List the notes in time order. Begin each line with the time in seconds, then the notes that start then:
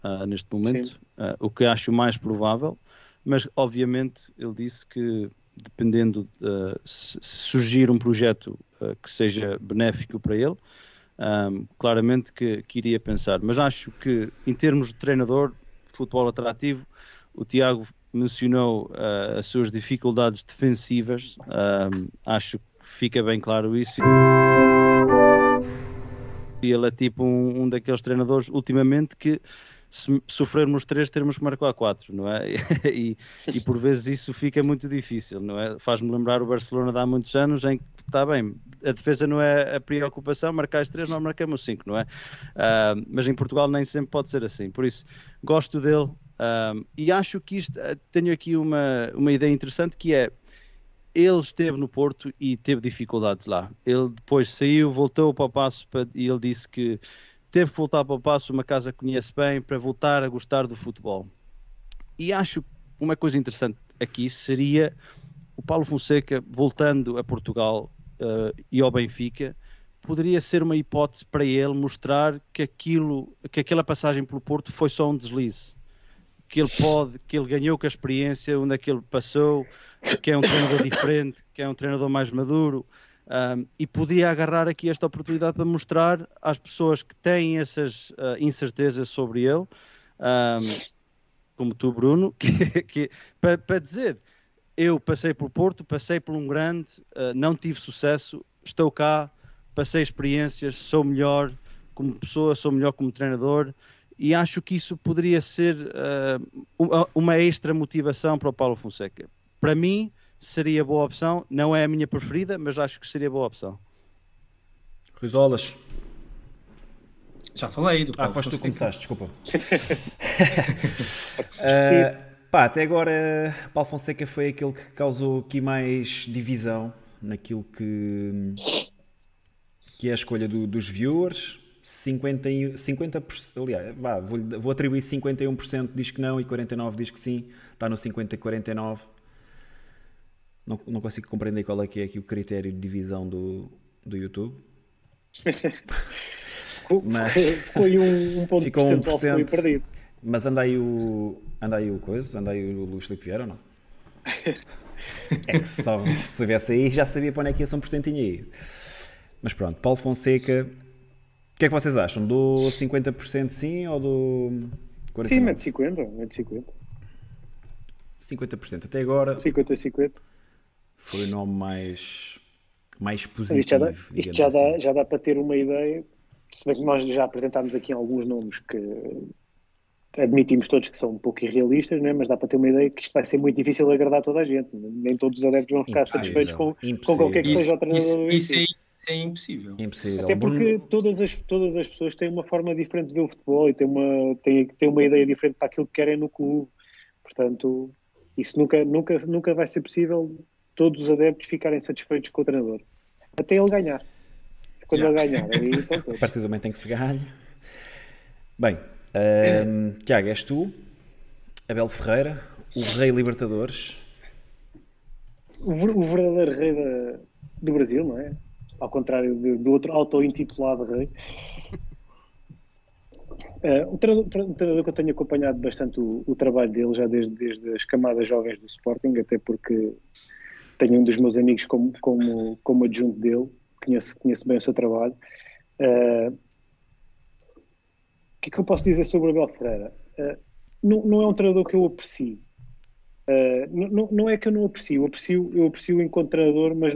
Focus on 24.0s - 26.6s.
24.00 C3 E4 G4 C5
24.55 C4
25.07 B3 D4 D5